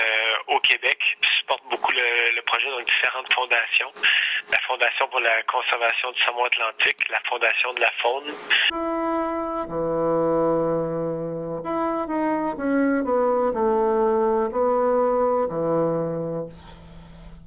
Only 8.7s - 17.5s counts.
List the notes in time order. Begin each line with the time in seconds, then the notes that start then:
8.70 E4
9.68 E3
11.63 E4
12.07 D#4
12.57 C#4
13.04 B3
13.53 A3
14.51 B3
15.49 E3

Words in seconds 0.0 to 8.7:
au Québec supporte beaucoup le, le projet, donc différentes fondations. La Fondation pour la conservation du saumon atlantique, la Fondation de la faune,